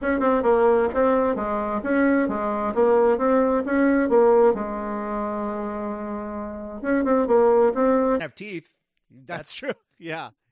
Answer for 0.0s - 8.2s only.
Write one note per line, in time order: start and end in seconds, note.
0.01 0.20 C#4
0.20 0.42 C4
0.43 0.88 A#3
0.94 1.35 C4
1.35 1.81 G#3
1.83 2.28 C#4
2.28 2.74 G#3
2.74 3.18 A#3
3.18 3.63 C4
3.65 4.09 C#4
4.09 4.54 A#3
4.54 6.81 G#3
6.81 7.04 C#4
7.04 7.27 C4
7.27 7.73 A#3
7.74 8.20 C4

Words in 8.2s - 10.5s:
have teeth. That's, true. Yeah.